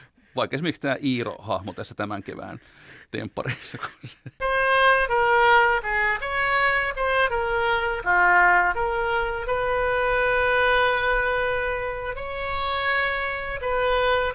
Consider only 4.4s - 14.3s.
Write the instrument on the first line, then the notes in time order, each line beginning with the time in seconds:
oboe
4.40 C5
5.09 A#4
5.83 G#4
6.21 C#5
6.96 C5
7.30 A#4
8.04 F4
8.74 A#4
9.46 B4
12.15 C#5
13.61 B4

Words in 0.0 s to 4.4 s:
vaikka esimerkiksi tämä Iiro-hahmo tässä tämän kevään temppareissa, kun se